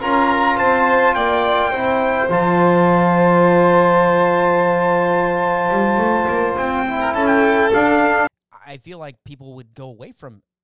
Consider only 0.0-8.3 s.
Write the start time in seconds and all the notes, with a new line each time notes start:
0.00 C#4 F4 A#4 A#5
0.57 C4 C5 A5
1.14 A#3 D5 G5
1.70 C4 E4 C5
2.29 F3 F4 A5
5.70 G3
5.97 A3
6.27 A#3
6.56 C4 G5
6.86 E4
7.00 A#4
7.13 C#4 A4 A5
7.26 G5
7.72 D4 F5